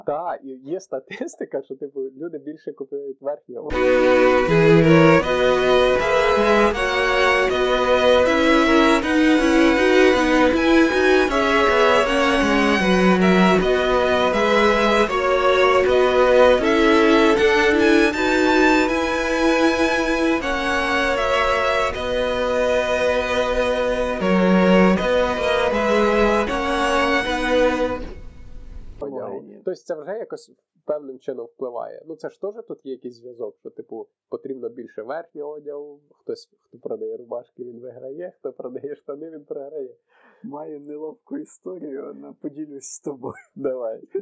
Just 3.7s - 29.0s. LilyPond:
<<
  \new Staff \with { instrumentName = "violin" } { \time 4/4 \tempo 4 = 79 b'4. cis''8 dis''4 e''4 | fis''4 dis''4 e''4 fis''4~ | fis''4 gis''4 e''4 fis''4~ | fis''8 e''8 dis''4 e''4 cis''4 |
dis''4 e''4 fis''8 gis''8 a''4 | gis''2 fis''4 e''4 | dis''2. cis''4 | dis''4 e''4 fis''2 | }
  \new Staff \with { instrumentName = "violin" } { \time 4/4 fis'4 gis'8 ais'8 b'2 | cis''4 b'4. ais'8 b'4~ | b'2 cis''2 | b'8 ais'8 b'2 cis''4 |
b'4 a'2 b'4~ | b'2 cis''2 | b'2. ais'4 | b'2 cis''4 b'4 | }
  \new Staff \with { instrumentName = "viola" } { \time 4/4 dis'4 e'4 fis'4 gis'4 | fis'2 e'4 dis'8 e'8 | fis'8 dis'8 e'8 fis'8 gis'4 cis'4 | fis'2 gis'4 fis'4~ |
fis'4 e'4 d'8 e'8 fis'4 | e'2 cis'4 fis'4~ | fis'1~ | fis'4 gis'4 cis'4 dis'4 | }
  \new Staff \with { instrumentName = "cello" } { \time 4/4 b4 e4 b4 ais8 gis8 | ais4 b4 cis'4 dis'8 cis'8 | dis'8 b8 e'8 dis'8 cis'8 b8 ais8 gis8 | fis4 b4 gis4 ais4 |
b4 cis'4 d'4 dis'4 | e'2 ais2 | b2. fis4 | b8 ais8 gis4 ais4 b4 | }
>>